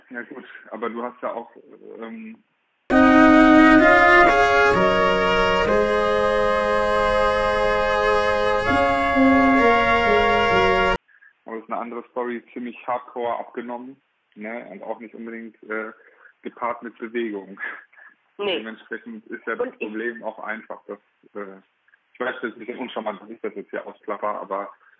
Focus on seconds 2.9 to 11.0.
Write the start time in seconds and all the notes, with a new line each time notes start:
2.90 C4 D#4 D#5 F#5
3.79 C#4 F4 F5
4.26 G#4 C#5
4.73 F#3 A#4 D#5
5.65 G#3 G#4 C5
8.64 C#4 C#5 F5
9.13 C4
9.57 A#3 A#4
10.04 G#3
10.51 F#3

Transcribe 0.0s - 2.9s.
Ja gut, aber du hast ja auch, ähm,